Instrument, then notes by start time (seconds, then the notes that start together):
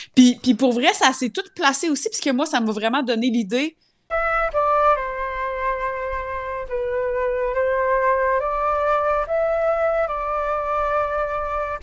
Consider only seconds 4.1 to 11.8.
flute
4.10 E5
4.53 D5
4.96 C5
6.68 B4
7.54 C5
8.39 D5
9.27 E5
10.07 D5